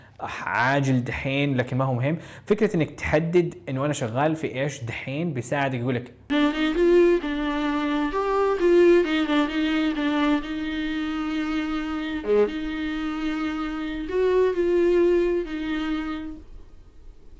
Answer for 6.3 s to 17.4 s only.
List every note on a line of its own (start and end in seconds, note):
6.30 6.52 D4
6.52 6.74 D#4
6.74 7.20 F4
7.21 8.12 D4
8.12 8.58 G4
8.59 9.04 F4
9.04 9.26 D#4
9.26 9.47 D4
9.47 9.93 D#4
9.95 10.41 D4
10.42 12.24 D#4
12.24 12.47 G#3
12.47 14.07 D#4
14.08 14.54 F#4
14.54 15.45 F4
15.45 16.37 D#4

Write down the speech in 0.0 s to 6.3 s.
عاجل دحين لكن ما هو مهم. فكرة إنك تحدد إنه أنا شغال في إيش دحين بيساعدك يقول لك